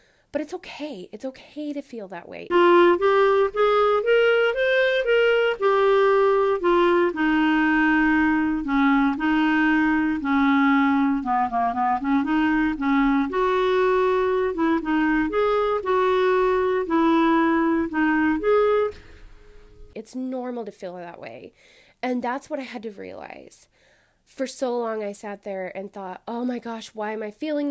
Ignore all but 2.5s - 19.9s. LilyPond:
\new Staff \with { instrumentName = "clarinet" } { \time 4/4 \tempo 4 = 117 f'4 g'4 gis'4 ais'4 | c''4 ais'4 g'2 | f'4 dis'2. | cis'4 dis'2 cis'4~ |
cis'4 b8 ais8 b8 cis'8 dis'4 | cis'4 fis'2~ fis'8 e'8 | dis'4 gis'4 fis'2 | e'2 dis'4 gis'4 | }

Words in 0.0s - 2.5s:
But it's okay. It's okay to feel that way.